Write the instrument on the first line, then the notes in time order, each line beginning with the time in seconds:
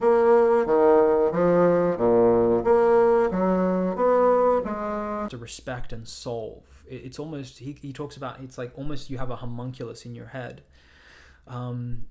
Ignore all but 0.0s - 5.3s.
bassoon
0.00 A#3
0.66 D#3
1.31 F3
1.97 A#2
2.64 A#3
3.30 F#3
3.95 B3
4.64 G#3